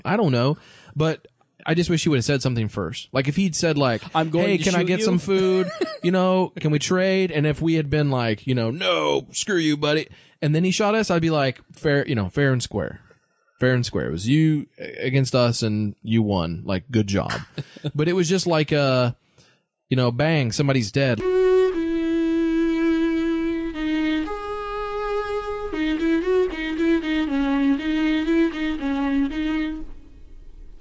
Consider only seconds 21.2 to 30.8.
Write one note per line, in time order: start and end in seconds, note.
21.20 21.70 F#4
21.73 23.74 E4
23.74 24.24 D#4
24.25 25.73 G#4
25.73 25.98 D#4
25.99 26.22 E4
26.22 26.47 F#4
26.51 26.77 D#4
26.77 27.02 E4
27.02 27.27 D#4
27.27 27.78 C#4
27.78 28.26 D#4
28.26 28.51 E4
28.52 28.77 D#4
28.79 29.29 C#4
29.30 29.80 D#4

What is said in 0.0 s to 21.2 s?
I don't know, but I just wish he would have said something first. Like if he'd said like, I'm going hey, to can I get you?" some food? you know, can we trade? And if we had been like, you know, no, screw you, buddy, and then he shot us, I'd be like, fair, you know, fair and square, fair and square. It was you against us, and you won. Like, good job. but it was just like uh you know, bang, somebody's dead.